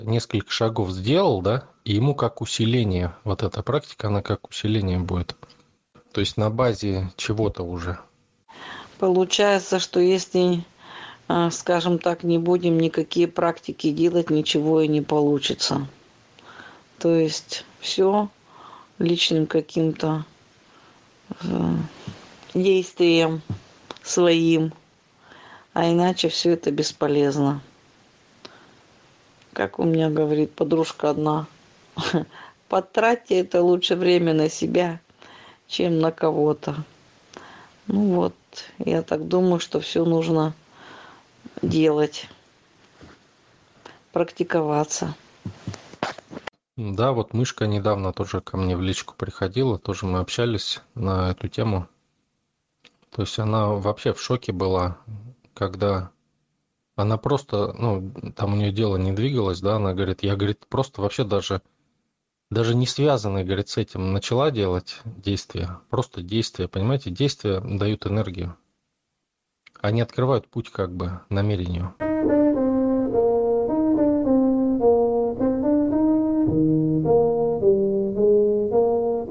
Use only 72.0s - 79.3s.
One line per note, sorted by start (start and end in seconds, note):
72.00 72.26 D#4
72.28 72.54 D4
72.54 73.10 C4
73.12 73.68 A#3
73.68 73.96 D#4
73.97 74.24 D4
74.24 74.80 C4
74.80 75.36 A#3
75.39 75.62 C4
75.62 75.90 D4
75.91 76.47 D#4
76.47 77.03 D#3
77.05 77.60 A#3
77.60 78.15 G3
78.15 78.71 G#3
78.71 79.27 A#3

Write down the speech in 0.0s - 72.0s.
несколько шагов сделал, да, и ему как усиление, вот эта практика, она как усиление будет. То есть на базе чего-то уже. Получается, что если, скажем так, не будем никакие практики делать, ничего и не получится. То есть все личным каким-то э, действием своим, а иначе все это бесполезно как у меня говорит подружка одна, потратьте это лучше время на себя, чем на кого-то. Ну вот, я так думаю, что все нужно делать, практиковаться. Да, вот мышка недавно тоже ко мне в личку приходила, тоже мы общались на эту тему. То есть она вообще в шоке была, когда она просто, ну, там у нее дело не двигалось, да, она говорит, я, говорит, просто вообще даже, даже не связанная, говорит, с этим начала делать действия, просто действия, понимаете, действия дают энергию. Они открывают путь как бы намерению,